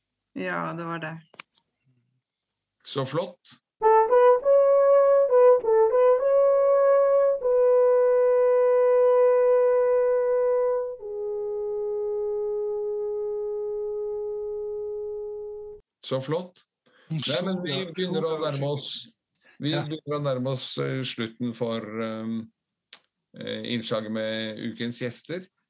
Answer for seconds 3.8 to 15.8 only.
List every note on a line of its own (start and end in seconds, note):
3.81 4.09 A4
4.09 4.39 B4
4.42 5.29 C#5
5.29 5.59 B4
5.63 5.90 A4
5.90 6.19 B4
6.19 7.39 C#5
7.41 10.99 B4
10.99 15.79 G#4